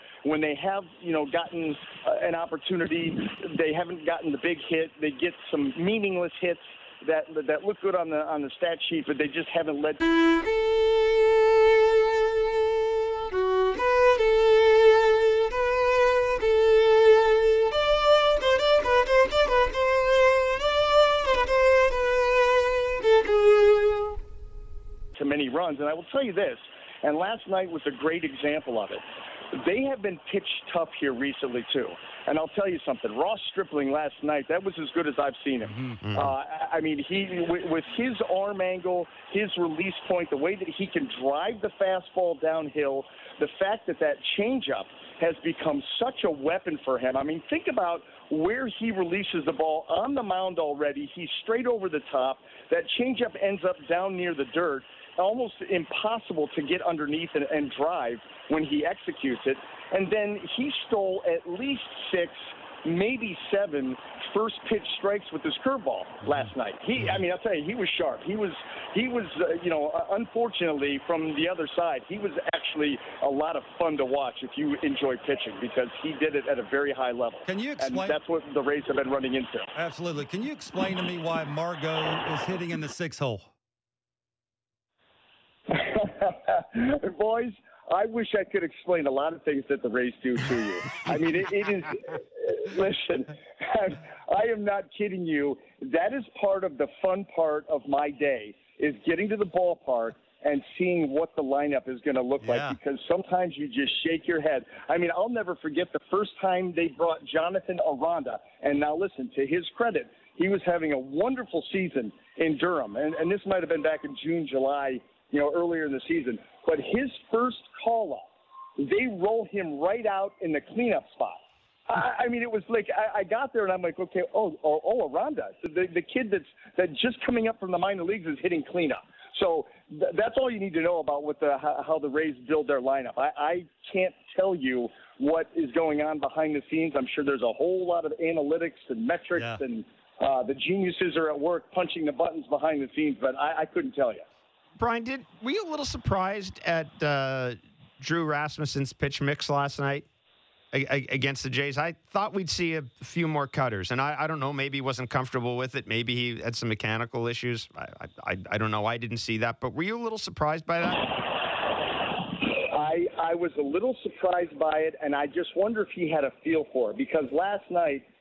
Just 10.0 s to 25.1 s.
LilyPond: \new Staff \with { instrumentName = "violin" } { \time 4/4 \tempo 4 = 136 e'4 a'2.~ | a'2.~ a'8 fis'8~ | fis'8 b'4 a'2~ a'8~ | a'8 b'2 a'4.~ |
a'4. d''4. c''8 d''8 | b'8 c''8 d''8 b'8 c''2 | d''4. c''16 b'16 c''4 b'4~ | b'4. a'8 gis'2 | }